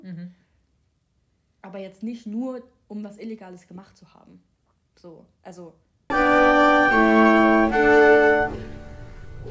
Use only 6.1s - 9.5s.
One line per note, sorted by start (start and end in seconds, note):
6.10 6.91 B3
6.10 6.92 D4
6.10 6.89 D5
6.10 7.69 G5
6.91 7.70 A3
6.91 7.70 E4
6.91 7.70 C#5
7.70 8.48 D4
7.70 8.49 D4
7.70 8.50 A4
7.70 8.49 F#5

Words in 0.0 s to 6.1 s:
Mhm. Aber jetzt nicht nur, um was Illegales gemacht zu haben. So, also